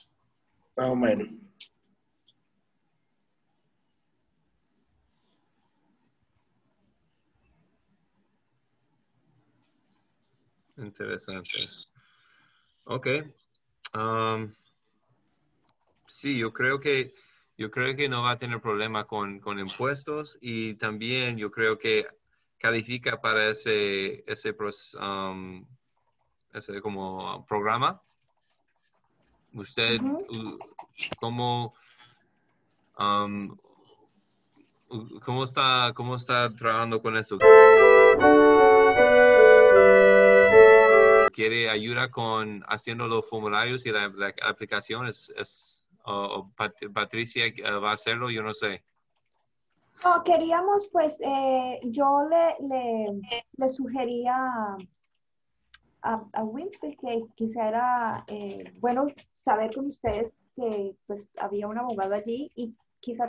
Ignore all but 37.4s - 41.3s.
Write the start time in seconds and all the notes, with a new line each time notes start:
37.40 A3 A4 C5 E5
37.77 G4 B4
38.19 D4 F#4 A4 F#5
38.57 C#4
38.95 B3 B4 D5
39.35 A3
39.71 G3 E5
40.50 A3 A4 C#5
40.90 G4